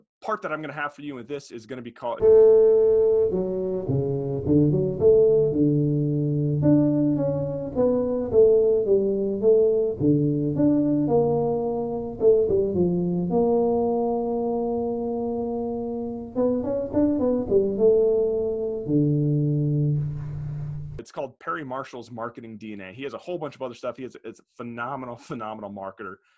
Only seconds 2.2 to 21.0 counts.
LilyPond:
\new Staff \with { instrumentName = "tuba" } { \time 4/4 \tempo 4 = 108 a2 fis4 cis4 | d8 fis8 a4 d2 | d'4 cis'4 b4 a4 | g4 a4 d4 d'4 |
ais2 a8 g8 f4 | ais1~ | ais4. b8 cis'8 d'8 b8 g8 | a2 d2 | }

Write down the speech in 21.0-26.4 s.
it's called Perry Marshall's marketing DNA. He has a whole bunch of other stuff. He has it's a phenomenal phenomenal marketer